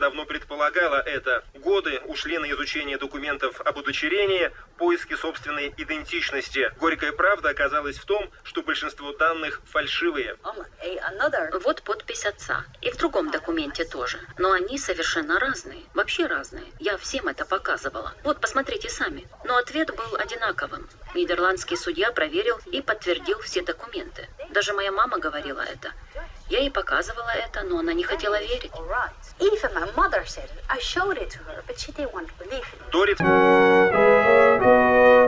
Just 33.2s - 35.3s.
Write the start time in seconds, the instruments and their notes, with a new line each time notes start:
33.20 tuba F#3, trombone C#4, horn A#4, trumpet F#5
33.91 tuba G#3, trombone G#4, horn B4, trumpet E5
34.23 tuba A#3, horn C#5
34.59 tuba B3, trombone F#4, horn B4, trumpet D#5